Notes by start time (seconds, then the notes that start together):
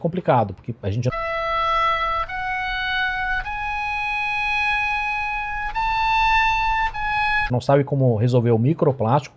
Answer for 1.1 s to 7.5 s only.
1.10 E5
2.28 F#5
3.44 G#5
5.74 A5
6.93 G#5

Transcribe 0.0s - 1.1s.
complicado porque a gente